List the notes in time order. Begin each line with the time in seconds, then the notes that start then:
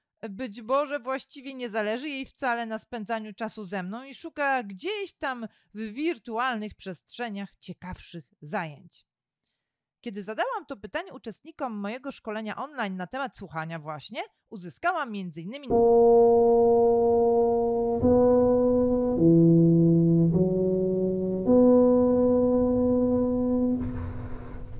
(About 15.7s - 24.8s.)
15.70 A#3
18.01 B3
19.17 E3
20.33 F#3
21.45 B3